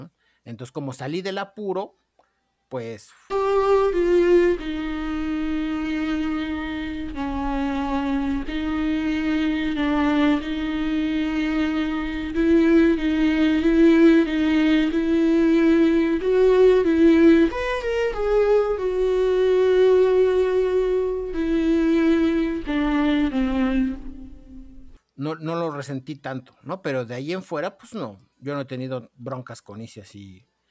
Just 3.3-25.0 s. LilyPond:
\new Staff \with { instrumentName = "viola" } { \time 4/4 \tempo 4 = 93 g'4 f'4 dis'2~ | dis'2 cis'2 | dis'2 d'4 dis'4~ | dis'2 e'4 dis'4 |
e'4 dis'4 e'2 | fis'4 e'4 b'8 ais'8 gis'4 | fis'1 | e'2 d'4 c'4 | }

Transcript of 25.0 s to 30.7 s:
no, no, lo resentí tanto, ¿no? Pero de ahí en fuera, pues no. Yo no he tenido broncas con Easy así